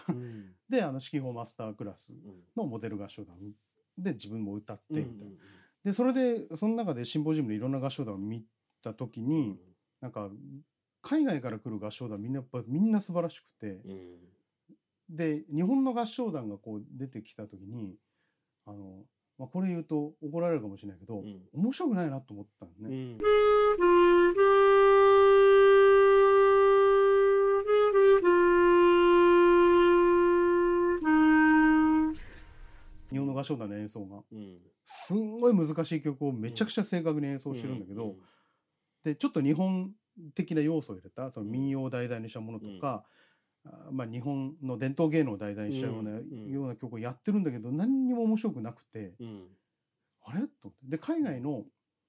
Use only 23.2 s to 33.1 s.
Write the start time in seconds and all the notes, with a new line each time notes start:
23.20 G#4
23.78 F4
24.34 G4
27.64 G#4
27.92 G4
28.21 F4
31.01 D#4